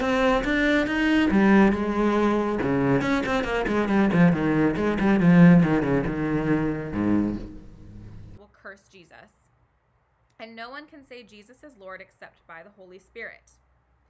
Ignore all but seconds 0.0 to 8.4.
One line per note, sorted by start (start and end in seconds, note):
0.00 0.43 C4
0.44 0.86 D4
0.86 1.29 D#4
1.30 1.72 G3
1.72 2.58 G#3
2.62 3.01 C#3
3.01 3.23 C#4
3.26 3.44 C4
3.44 3.65 A#3
3.67 3.88 G#3
3.88 4.09 G3
4.13 4.32 F3
4.32 4.75 D#3
4.76 4.98 G#3
4.99 5.20 G3
5.20 5.63 F3
5.63 5.82 D#3
5.82 6.04 C#3
6.06 6.92 D#3
6.92 7.35 G#2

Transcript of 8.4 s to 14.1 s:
will curse Jesus, and no one can say Jesus is Lord except by the Holy Spirit.